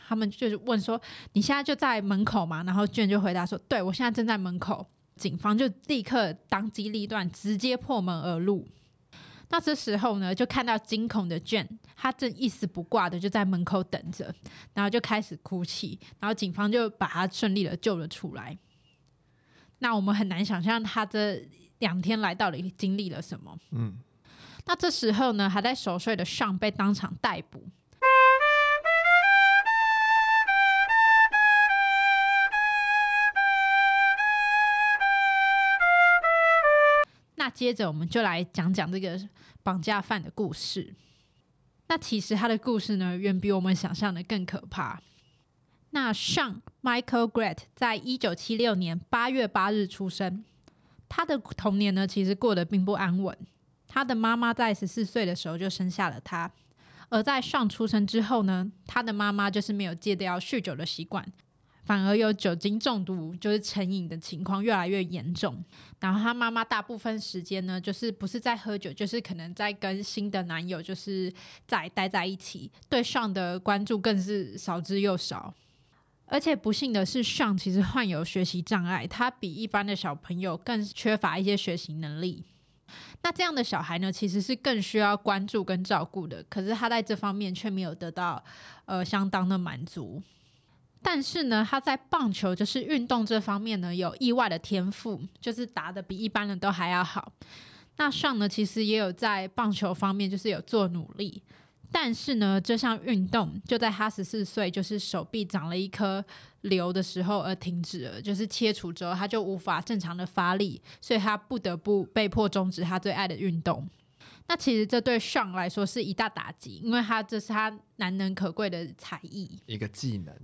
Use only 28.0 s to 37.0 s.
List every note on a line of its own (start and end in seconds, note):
28.02 28.39 C5
28.39 28.81 D5
28.84 29.03 E5
29.03 29.22 F5
29.22 29.63 G5
29.65 30.47 A5
30.47 30.88 G5
30.88 31.29 A5
31.31 31.68 G#5
31.68 32.51 G5
32.51 33.33 G#5
33.34 34.16 G5
34.16 34.99 G#5
34.99 35.79 G5
35.79 36.20 F5
36.22 36.63 E5
36.63 37.04 D5